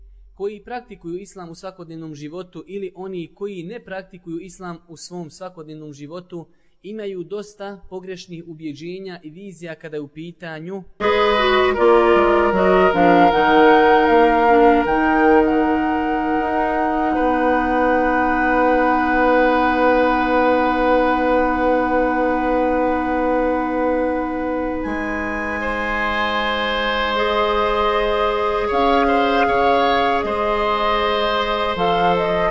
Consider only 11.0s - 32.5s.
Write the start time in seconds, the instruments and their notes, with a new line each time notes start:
11.00 bassoon G#3, clarinet G#4, oboe B4, flute D#5
11.37 clarinet F#4
11.74 bassoon A#3, clarinet F4, oboe A#4, flute D5
12.15 bassoon G#3
12.52 bassoon F#3, clarinet F#4, flute D#5
12.92 bassoon F3, clarinet D4, flute F5
13.31 bassoon D#3, clarinet D#4, flute F#5
14.06 bassoon A#3, flute F5
14.48 clarinet D4
14.85 bassoon D#3, clarinet D#4, flute G5
15.44 flute F#5
16.39 bassoon D#4
17.14 bassoon B3, oboe B4
24.83 bassoon G#3, flute G#5
25.60 oboe C5
27.15 clarinet G#4, flute D#5
28.67 bassoon C#4, oboe C#5, flute F5
29.07 oboe C5
29.47 bassoon C#3, oboe C#5
30.21 bassoon G#3, oboe C5, flute D#5
31.75 bassoon F3, clarinet A4, flute F5
32.16 flute D#5